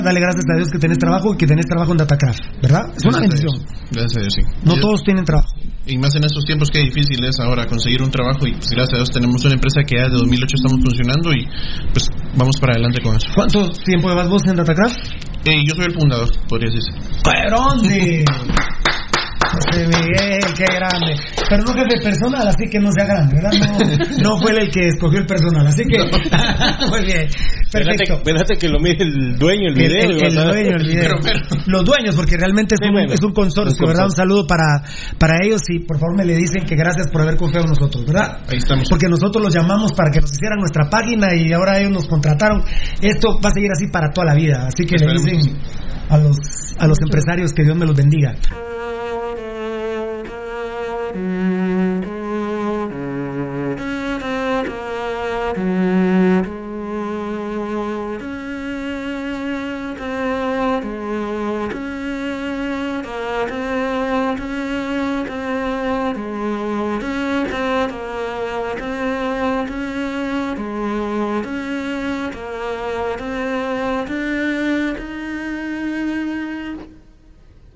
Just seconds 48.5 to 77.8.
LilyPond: \new Staff \with { instrumentName = "cello" } { \time 4/4 \tempo 4 = 68 ais4 a4 ais4 fis4 | gis4 cis4 cis'8 c'8 ais4 | fis4 gis2 cis'4~ | cis'4 c'4 gis4 cis'4~ |
cis'8 ais8 c'4 cis'4 c'4 | gis4 cis'8 c'8 ais4 c'4 | cis'4 gis4 cis'4 ais4 | c'4 d'4 dis'2 | }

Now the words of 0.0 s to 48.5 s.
Dale gracias a Dios que tenés trabajo y que tenés trabajo en Datacraft, ¿verdad? Es una Gracias a bendición. Dios. Gracias a Dios, sí. No todos tienen trabajo. Y más en estos tiempos que difícil es ahora conseguir un trabajo y pues gracias a Dios tenemos una empresa que ya desde 2008 estamos funcionando y pues vamos para adelante con eso. ¿Cuánto tiempo llevas vos en Datacraft? Eh, yo soy el fundador, podría decirse. ¿Pero dónde? José Miguel, qué grande. Pero no jefe personal, así que no sea grande, ¿verdad? No, no fue el que escogió el personal, así que. Muy bien. Perfecto. Que lo mire el dueño el El, video. el- el dueño del video. Los dueños, porque realmente es, Sí, un, bueno, es un consorcio, un ¿verdad? Un saludo para, para ellos y por favor me le dicen que gracias por haber confiado en nosotros, ¿verdad? Ahí estamos. Porque nosotros los llamamos para que nos hicieran nuestra página y ahora ellos nos contrataron. Esto va a seguir así para toda la vida, así que le dicen a los, a los empresarios que Dios me los bendiga.